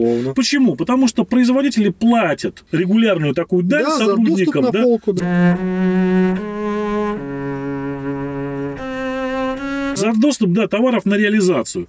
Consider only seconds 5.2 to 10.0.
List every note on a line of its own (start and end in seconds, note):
5.20 5.56 F3
5.56 6.36 F#3
6.37 7.17 G#3
7.17 8.77 C#3
8.78 9.57 C4
9.57 9.96 C#4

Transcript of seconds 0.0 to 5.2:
Безусловно. Почему? Потому что производители платят регулярную такую дань да, сотрудникам за доступ, да, полку, да.